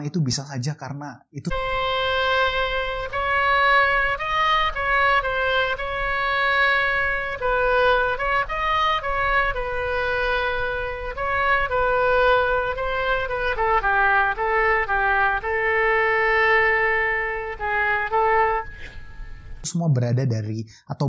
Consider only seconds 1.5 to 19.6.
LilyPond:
\new Staff \with { instrumentName = "oboe" } { \time 4/4 \tempo 4 = 112 c''2. cis''4~ | cis''4 dis''4 cis''4 c''4 | cis''2. b'4~ | b'8 cis''8 dis''4 cis''4 b'4~ |
b'2 cis''4 b'4~ | b'4 c''4 b'8 a'8 g'4 | a'4 g'4 a'2~ | a'2 gis'4 a'4 | }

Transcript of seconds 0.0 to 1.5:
itu bisa saja karena itu